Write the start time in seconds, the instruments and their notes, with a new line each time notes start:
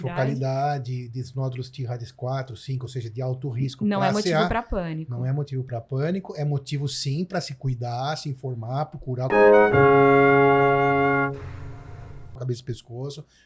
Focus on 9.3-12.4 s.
9.30 tuba G#3, trombone D#4, horn C5, trumpet G#5
9.52 trumpet F#5
9.70 tuba C#3, trombone C#4, horn G#4, trumpet F5